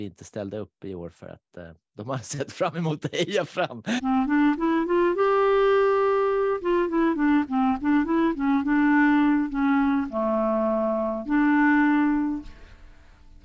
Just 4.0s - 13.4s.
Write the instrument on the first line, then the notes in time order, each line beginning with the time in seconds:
clarinet
4.00 C4
4.26 D4
4.56 E4
4.86 F4
5.15 G4
6.61 F4
6.88 E4
7.15 D4
7.48 C4
7.80 D4
8.04 E4
8.34 C#4
8.63 D4
9.49 C#4
10.09 A3
11.26 D4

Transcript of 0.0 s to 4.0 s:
inte ställde upp i år för att eh, de har sett fram emot att heja fram